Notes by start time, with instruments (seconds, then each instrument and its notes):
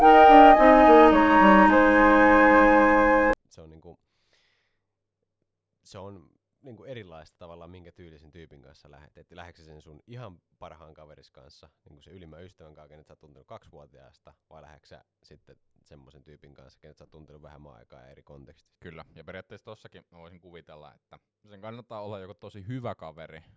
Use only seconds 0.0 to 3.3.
0.00 bassoon D#4, clarinet A#4, flute D#5 G5
0.28 bassoon D4
0.54 bassoon C4, clarinet D#4, flute G#5
0.86 bassoon A#3
1.12 bassoon G#3, flute C#5 A#5
1.40 bassoon G3
1.67 bassoon G#3, flute C5 G#5